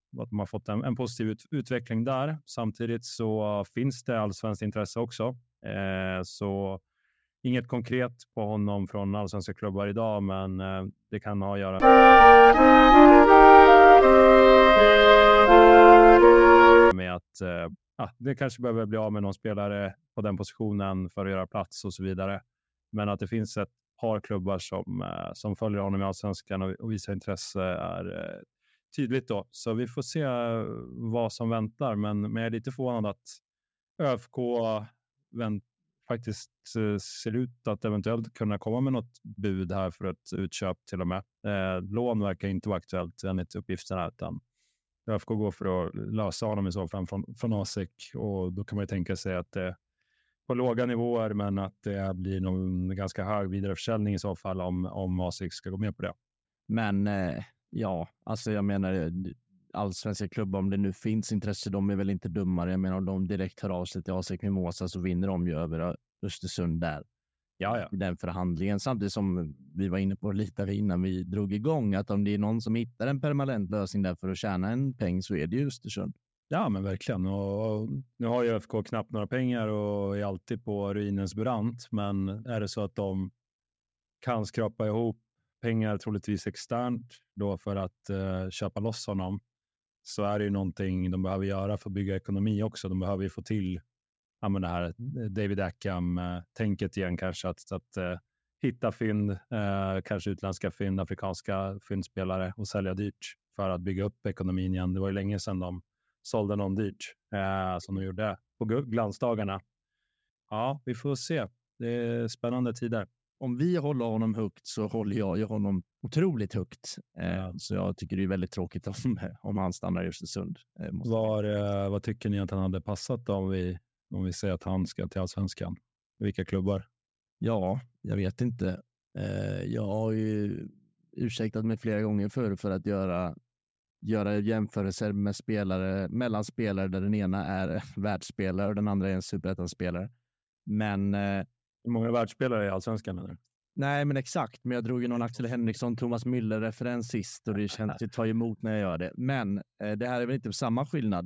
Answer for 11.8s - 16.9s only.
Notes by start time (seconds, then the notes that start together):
11.80 C4 A#4 D5 G5
12.18 A#3
12.51 C4 D#4 D#5 G#5
12.91 D4 F4
13.10 A#4
13.24 D#4 G4 G5
13.66 F5
14.00 C4 C5 D#5
14.75 G#3 G#4
15.46 A3 F4 F5
16.19 A#3 A#4 C#5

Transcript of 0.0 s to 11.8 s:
att man har fått en, en positiv ut, utveckling där. Samtidigt så finns det allsvenskt intresse också. Eh, så inget konkret på honom från allsvenska klubbar idag, men eh, det kan ha att göra